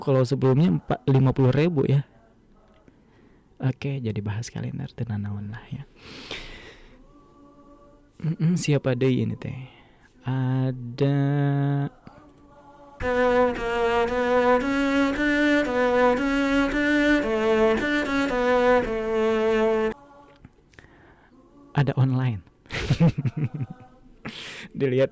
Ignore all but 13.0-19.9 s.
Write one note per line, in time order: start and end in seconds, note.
13.02 13.55 B3
13.56 14.08 A#3
14.08 14.61 B3
14.61 15.14 C#4
15.16 15.65 D4
15.65 16.17 B3
16.17 16.70 C#4
16.72 17.22 D4
17.22 17.75 A3
17.80 18.06 D4
18.06 18.29 C#4
18.29 18.82 B3
18.85 19.91 A3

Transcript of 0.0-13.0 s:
kalau sebelumnya 50 ribu ya. Oke jadi bahas kalender tenanawan lah ya. Mm -mm, siapa deh ini teh? Ada